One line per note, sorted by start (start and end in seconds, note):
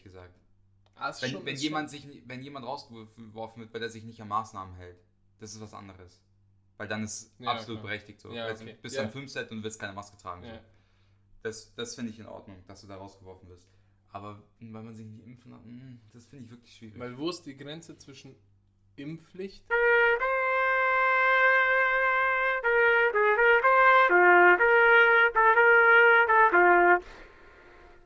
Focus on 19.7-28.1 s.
19.70 20.19 A#4
20.20 22.63 C5
22.63 23.12 A#4
23.13 23.37 G#4
23.37 23.61 A#4
23.62 24.09 C5
24.09 24.58 F4
24.58 25.32 A#4
25.35 25.55 A4
25.55 26.27 A#4
26.27 26.52 A4
26.52 27.01 F4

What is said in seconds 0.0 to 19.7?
gesagt. Ah, Wenn, schon- wenn, jemand sich, wenn jemand rausgeworfen wird, weil er sich nicht an Maßnahmen hält, das ist was anderes. Weil dann ist Ja, absolut klar. berechtigt so. Ja, Also, okay. Bist Ja. du am Filmset und willst keine Maske tragen. So. Ja. Das, das finde ich in Ordnung, dass du da rausgeworfen wirst. Aber weil man sich nicht impfen hat, mh, das finde ich wirklich schwierig. Weil wo ist die Grenze zwischen Impfpflicht